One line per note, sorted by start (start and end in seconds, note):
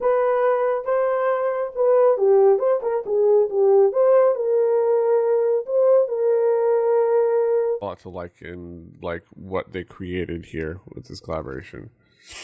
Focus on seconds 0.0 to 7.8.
0.00 0.84 B4
0.84 1.71 C5
1.75 2.17 B4
2.17 2.58 G4
2.58 2.80 C5
2.82 3.04 A#4
3.06 3.49 G#4
3.49 3.92 G4
3.92 4.35 C5
4.35 5.65 A#4
5.66 6.08 C5
6.08 7.81 A#4